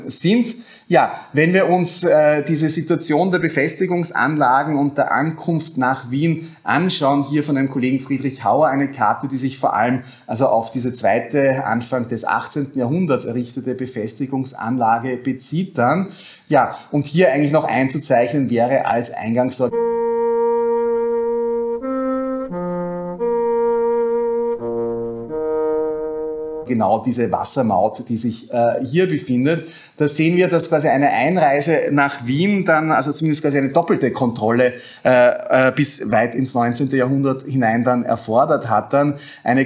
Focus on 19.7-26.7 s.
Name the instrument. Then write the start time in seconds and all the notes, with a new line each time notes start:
bassoon
19.70 A#3
21.79 C4
22.49 F3
23.18 A#3
24.57 A#2
25.27 D#3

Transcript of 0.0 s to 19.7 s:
sind. Ja, wenn wir uns äh, diese Situation der Befestigungsanlagen und der Ankunft nach Wien anschauen, hier von dem Kollegen Friedrich Hauer eine Karte, die sich vor allem also auf diese zweite Anfang des 18. Jahrhunderts errichtete Befestigungsanlage bezieht dann. Ja, und hier eigentlich noch einzuzeichnen wäre als Eingangstor